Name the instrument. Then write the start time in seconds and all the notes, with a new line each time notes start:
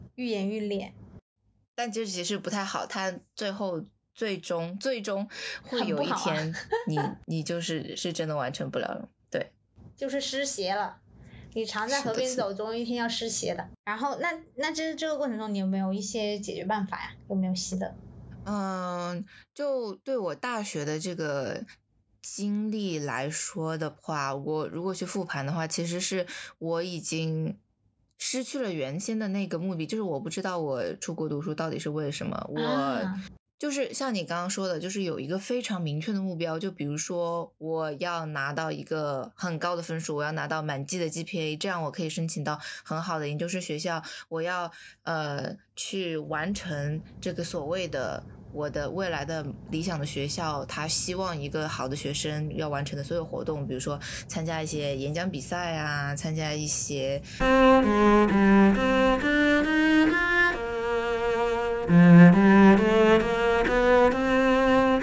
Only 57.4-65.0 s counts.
cello
57.40 C4
57.83 G#3
58.30 G3
58.75 C4
59.21 D4
59.64 D#4
60.10 F4
60.53 A#3
61.88 F3
62.33 G3
62.78 A3
63.20 A#3
63.67 B3
64.11 C4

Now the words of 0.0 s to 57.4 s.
愈演愈烈。但这其实不太好，它最后最终最终会有一天，你你就是是真的完成不了了，对，就是失邪了。你常在河边走，总有一天要失鞋的。然后，那那这这个过程中，你有没有一些解决办法呀？有没有习的？嗯，就对我大学的这个经历来说的话，我如果去复盘的话，其实是我已经失去了原先的那个目的，就是我不知道我出国读书到底是为什么。我。就是像你刚刚说的，就是有一个非常明确的目标，就比如说我要拿到一个很高的分数，我要拿到满级的 GPA，这样我可以申请到很好的研究生学校。我要呃去完成这个所谓的我的未来的理想的学校，他希望一个好的学生要完成的所有活动，比如说参加一些演讲比赛啊，参加一些